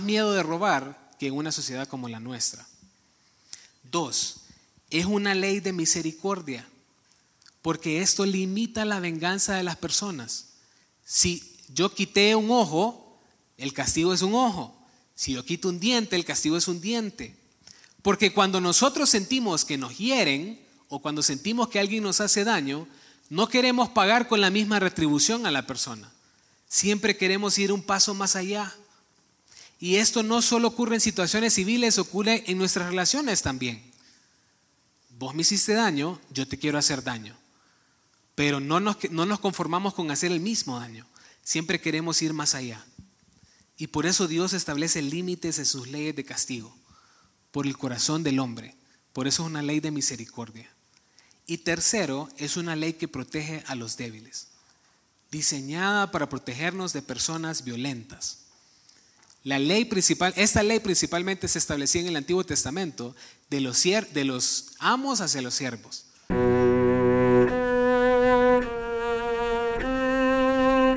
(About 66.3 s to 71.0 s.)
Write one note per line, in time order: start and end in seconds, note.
66.30 67.48 B2
67.49 68.62 B3
68.62 69.80 A#3
69.81 70.97 C4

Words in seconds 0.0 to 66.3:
miedo de robar que en una sociedad como la nuestra. Dos, es una ley de misericordia, porque esto limita la venganza de las personas. Si yo quité un ojo, el castigo es un ojo. Si yo quito un diente, el castigo es un diente. Porque cuando nosotros sentimos que nos hieren o cuando sentimos que alguien nos hace daño, no queremos pagar con la misma retribución a la persona. Siempre queremos ir un paso más allá. Y esto no solo ocurre en situaciones civiles, ocurre en nuestras relaciones también. Vos me hiciste daño, yo te quiero hacer daño. Pero no nos, no nos conformamos con hacer el mismo daño. Siempre queremos ir más allá. Y por eso Dios establece límites en sus leyes de castigo, por el corazón del hombre. Por eso es una ley de misericordia. Y tercero, es una ley que protege a los débiles, diseñada para protegernos de personas violentas. La ley principal, esta ley principalmente se establecía en el Antiguo Testamento de los, de los amos hacia los siervos,